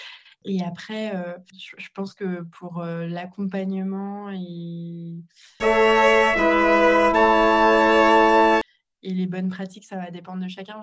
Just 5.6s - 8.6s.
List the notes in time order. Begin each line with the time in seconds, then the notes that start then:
5.60 A3 A4 C#5 E5
6.35 G#3 E4 B4
7.11 A3 C#5 A5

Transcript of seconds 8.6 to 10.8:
et les bonnes pratiques, ça va dépendre de chacun.